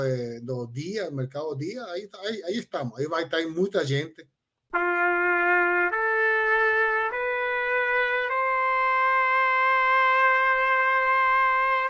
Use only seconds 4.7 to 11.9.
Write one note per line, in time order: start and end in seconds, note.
4.73 5.91 F4
5.91 7.11 A4
7.11 8.29 B4
8.29 11.89 C5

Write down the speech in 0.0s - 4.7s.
de los días, el mercado día, ahí, ahí, ahí estamos. Ahí va a estar mucha gente.